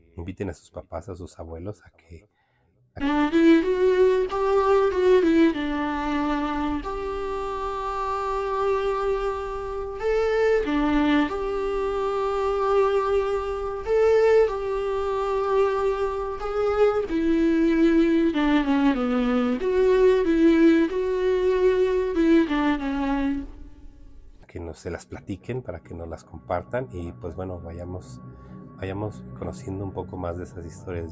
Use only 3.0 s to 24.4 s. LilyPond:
\new Staff \with { instrumentName = "viola" } { \time 4/4 \tempo 4 = 94 d'8 e'8 fis'4 g'4 fis'8 e'8 | d'2 g'2~ | g'2. a'4 | d'4 g'2.~ |
g'4 a'4 g'2~ | g'4 gis'4 e'2 | d'8 cis'8 b4 fis'4 e'4 | fis'2 e'8 d'8 cis'4 | }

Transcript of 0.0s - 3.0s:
inviten a sus papás, a sus abuelos a que, a